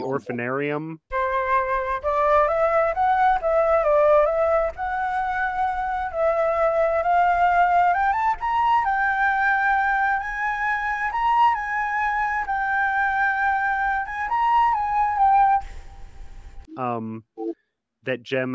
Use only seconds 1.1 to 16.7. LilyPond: \new Staff \with { instrumentName = "flute" } { \time 4/4 \tempo 4 = 132 c''2 d''4 e''4 | fis''4 e''4 d''4 e''4 | fis''2. e''4~ | e''4 f''2 g''8 a''8 |
ais''4 g''2. | gis''2 ais''4 gis''4~ | gis''4 g''2.~ | g''8 gis''8 ais''4 gis''4 g''4 | }